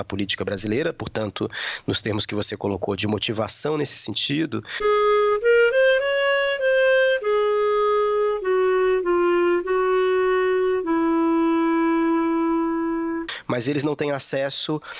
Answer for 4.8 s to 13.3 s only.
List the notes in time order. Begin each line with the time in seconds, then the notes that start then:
4.80 G#4
5.41 A#4
5.71 C5
6.00 C#5
6.59 C5
7.21 G#4
8.41 F#4
9.02 F4
9.63 F#4
10.83 E4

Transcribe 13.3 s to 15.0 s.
mas eles não têm acesso